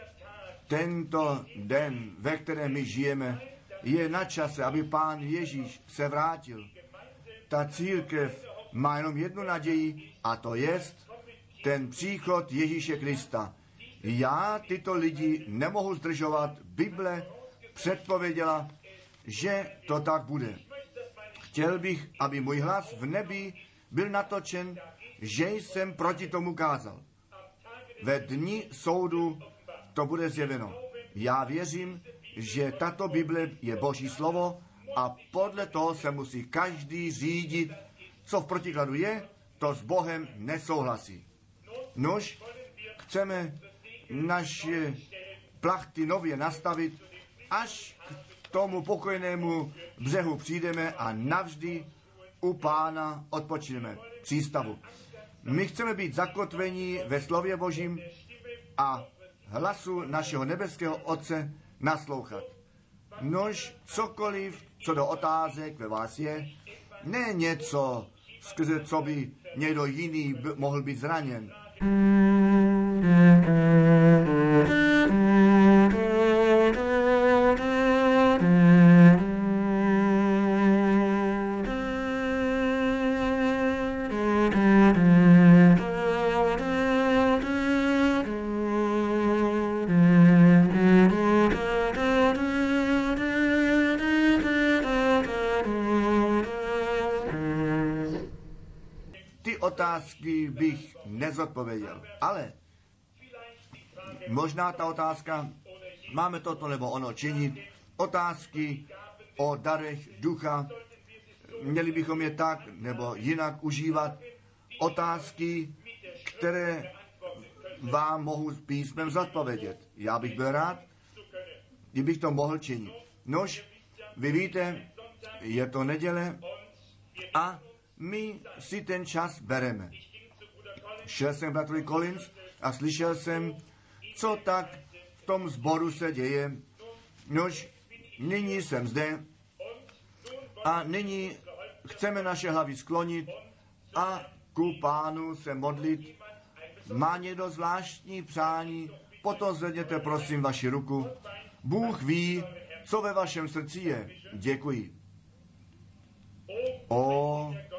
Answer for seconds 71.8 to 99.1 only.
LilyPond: \new Staff \with { instrumentName = "cello" } { \time 4/4 \tempo 4 = 73 g4. f8 e4 d8 d'8 | g4 a4 b4 c'4 | f4 g2. | c'2. gis8 g8 |
f4 ais4 c'4 cis'4 | gis2 f4 fis8 gis8 | ais8 c'8 cis'4 d'4 dis'8 d'8 | c'8 ais8 gis4 ais4 dis4 | }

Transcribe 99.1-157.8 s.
Ty otázky bych nezodpověděl. Ale možná ta otázka, máme toto nebo ono činit, otázky o darech ducha, měli bychom je tak nebo jinak užívat, otázky, které vám mohu písmem zodpovědět. Já bych byl rád, kdybych to mohl činit. Nož, vy víte, je to neděle a my si ten čas bereme. Šel jsem bratrovi Collins a slyšel jsem, co tak v tom sboru se děje. Nož, nyní jsem zde a nyní chceme naše hlavy sklonit a ku pánu se modlit. Má někdo zvláštní přání? Potom zvedněte prosím vaši ruku. Bůh ví, co ve vašem srdci je. Děkuji. O